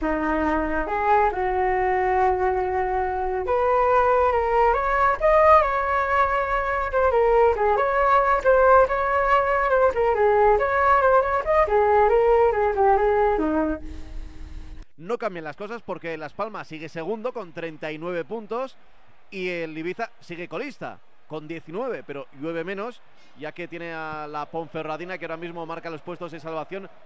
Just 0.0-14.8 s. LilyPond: \new Staff \with { instrumentName = "flute" } { \time 4/4 \tempo 4 = 139 dis'2 gis'4 fis'4~ | fis'1 | b'2 ais'4 cis''4 | dis''4 cis''2. |
c''8 ais'4 gis'8 cis''4. c''8~ | c''8 cis''2 c''8 ais'8 gis'8~ | gis'8 cis''4 c''8 cis''8 dis''8 gis'4 | ais'4 gis'8 g'8 gis'4 dis'4 | }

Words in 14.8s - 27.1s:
No cambian las cosas porque Las Palmas sigue segundo con 39 puntos y el Ibiza sigue colista con 19, pero llueve menos, ya que tiene a la Ponferradina que ahora mismo marca los puestos de salvación